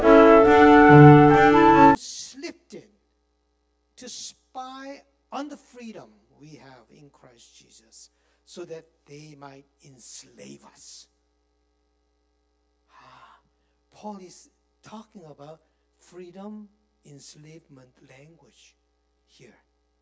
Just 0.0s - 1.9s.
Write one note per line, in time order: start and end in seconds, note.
0.00 0.45 C#4
0.00 0.41 E4
0.00 1.95 A4
0.00 0.44 E5
0.41 1.49 D4
0.41 0.89 D4
0.41 1.29 F#5
0.89 1.32 D3
1.29 1.74 D4
1.29 1.51 G5
1.50 1.93 E4
1.50 1.95 A5
1.74 1.95 C#4